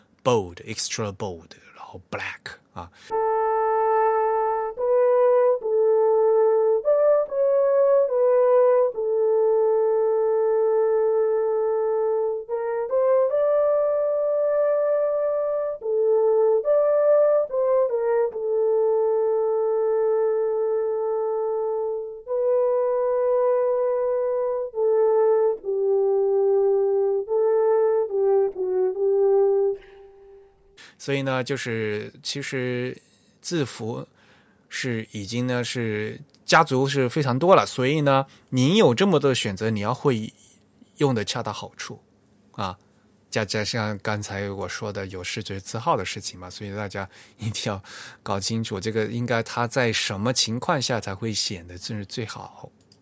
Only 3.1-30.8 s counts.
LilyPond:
\new Staff \with { instrumentName = "horn" } { \time 4/4 \tempo 4 = 72 a'2 b'4 a'4~ | a'8 d''8 cis''4 b'4 a'4~ | a'2.~ a'16 ais'8 c''16~ | c''16 d''2. a'8.~ |
a'16 d''4 c''8 ais'8 a'4.~ a'16~ | a'2. b'4~ | b'2 a'4 g'4~ | g'4 a'4 g'8 fis'8 g'4 | }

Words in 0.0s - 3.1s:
bold、extra bold，然后 black 啊，